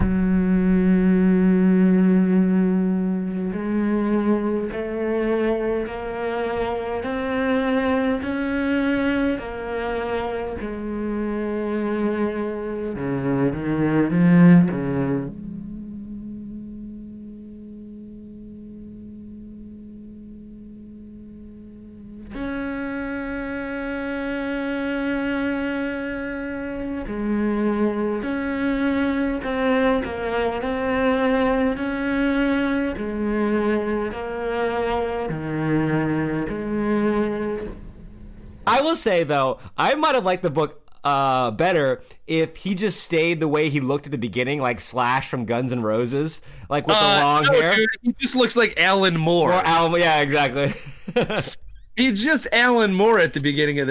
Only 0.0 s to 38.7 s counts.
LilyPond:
\new Staff \with { instrumentName = "cello" } { \time 4/4 \tempo 4 = 51 fis2. gis4 | a4 ais4 c'4 cis'4 | ais4 gis2 cis8 dis8 | f8 cis8 gis2.~ |
gis2. cis'4~ | cis'2. gis4 | cis'4 c'8 ais8 c'4 cis'4 | gis4 ais4 dis4 gis4 | }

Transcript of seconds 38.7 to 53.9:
I will say though, I might have liked the book uh, better if he just stayed the way he looked at the beginning, like Slash from Guns N' Roses, like with the Uh, long no, hair. dude, he just looks like Alan Moore. Or Al, yeah, exactly. He's just Alan Moore at the beginning of Mm.